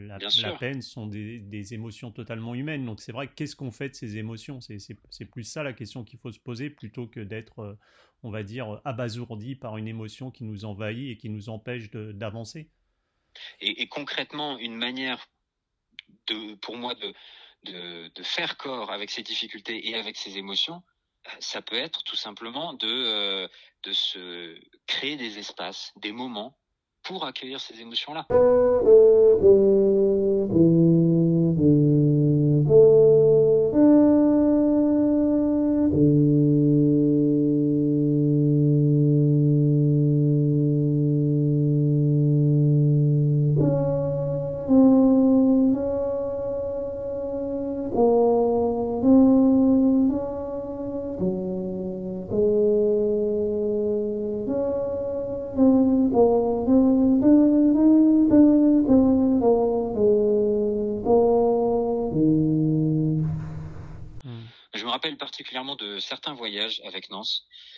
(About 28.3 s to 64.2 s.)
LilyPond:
\new Staff \with { instrumentName = "tuba" } { \time 4/4 \tempo 4 = 55 b8 a8 g4 e4 d4 | a4 d'2 d4~ | d1~ | d2 cis'4 c'4 |
cis'2 ais4 c'4 | cis'4 fis4 gis2 | cis'4 c'8 ais8 c'8 d'8 dis'8 d'8 | c'8 ais8 gis4 ais4 dis4 | }